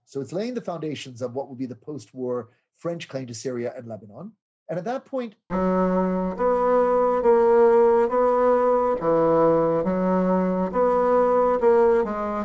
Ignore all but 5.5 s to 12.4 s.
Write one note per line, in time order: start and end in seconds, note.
5.50 6.36 F#3
6.37 7.22 B3
7.22 8.08 A#3
8.08 8.95 B3
9.00 9.84 E3
9.84 10.71 F#3
10.72 11.59 B3
11.60 12.03 A#3
12.04 12.45 G#3